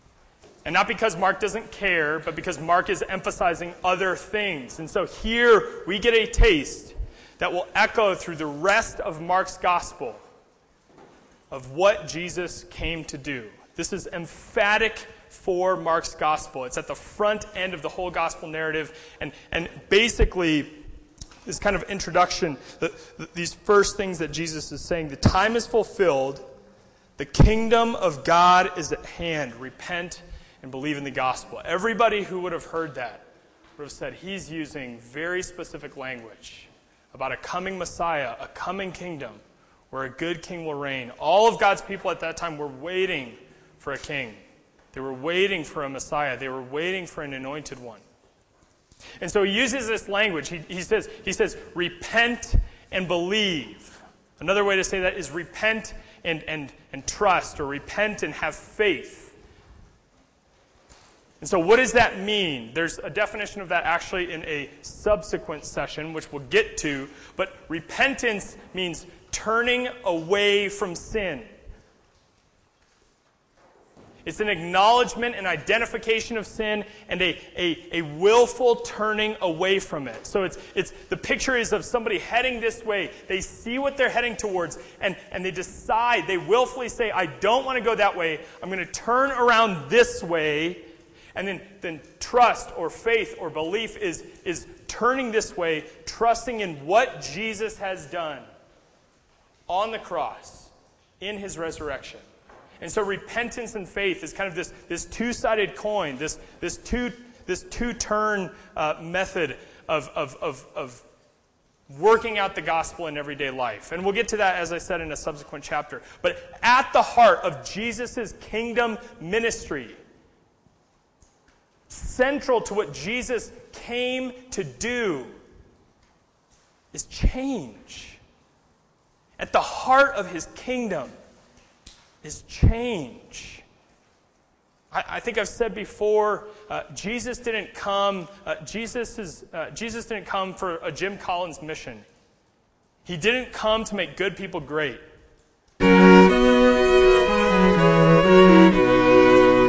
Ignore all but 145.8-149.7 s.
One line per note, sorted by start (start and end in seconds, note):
145.80 146.28 F#3
145.80 146.26 C#4
145.80 146.77 F#4
145.80 146.29 A#4
146.28 147.01 B3
146.28 146.75 B3
146.28 147.75 D#5
146.75 147.24 F#4
146.75 148.23 B4
147.04 147.27 A#3
147.27 147.49 G#3
147.27 148.24 G#4
147.49 147.74 F#3
147.75 148.23 E3
147.75 148.73 C#5
148.23 148.72 F#3
148.23 148.48 F#4
148.23 148.71 A#4
148.48 148.70 E4
148.70 149.68 B2
148.70 149.68 D#4
148.70 149.68 F#4
148.70 149.68 B4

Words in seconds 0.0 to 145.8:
And not because Mark doesn't care, but because Mark is emphasizing other things. And so here we get a taste that will echo through the rest of Mark's gospel of what Jesus came to do. This is emphatic for Mark's gospel. It's at the front end of the whole gospel narrative. And, and basically, this kind of introduction, the, the, these first things that Jesus is saying the time is fulfilled, the kingdom of God is at hand. Repent and believe in the gospel. Everybody who would have heard that would have said he's using very specific language about a coming Messiah, a coming kingdom where a good king will reign. All of God's people at that time were waiting for a king. They were waiting for a Messiah. They were waiting for an anointed one. And so he uses this language. He, he, says, he says, repent and believe. Another way to say that is repent and, and, and trust, or repent and have faith. And so, what does that mean? There's a definition of that actually in a subsequent session, which we'll get to. But repentance means turning away from sin. It's an acknowledgement and identification of sin and a, a, a willful turning away from it. So it's, it's, the picture is of somebody heading this way. They see what they're heading towards and, and they decide, they willfully say, I don't want to go that way. I'm going to turn around this way. And then, then trust or faith or belief is, is turning this way, trusting in what Jesus has done on the cross in his resurrection. And so repentance and faith is kind of this, this two sided coin, this, this two, this two turn uh, method of, of, of, of working out the gospel in everyday life. And we'll get to that, as I said, in a subsequent chapter. But at the heart of Jesus' kingdom ministry, central to what Jesus came to do, is change. At the heart of his kingdom is change. I, think I've said before, uh, Jesus didn't come. Uh, Jesus is uh, Jesus didn't come for a Jim Collins mission. He didn't come to make good people great.